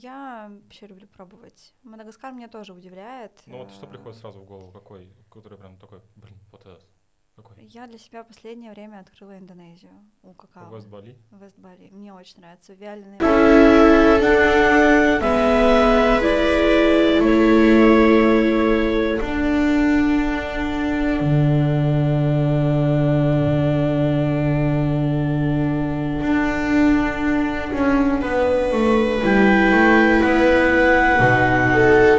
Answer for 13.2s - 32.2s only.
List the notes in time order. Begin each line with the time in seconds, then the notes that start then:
13.20 C#4 E4 A4 E5
14.19 D4 F#5
15.21 G#3 B3 B4 E5
16.21 E4 D5
17.19 A3 A4 C#5
19.20 D4 F#5
21.20 D3
26.21 D4
27.72 C#4
28.21 B3 B4
28.72 A3
29.22 G3 E4 G5
29.71 A3
30.21 B3 F#5
31.20 B2 D#4
31.73 A4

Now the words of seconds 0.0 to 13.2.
я вообще люблю пробовать. Мадагаскар меня тоже удивляет. Ну вот что Э, приходит сразу в голову? Какой? Который прям такой, блин, вот этот. Какой? Я для себя последнее время открыла Индонезию у какао. Вест Бали? Вест Бали. Мне очень нравятся. Вяленые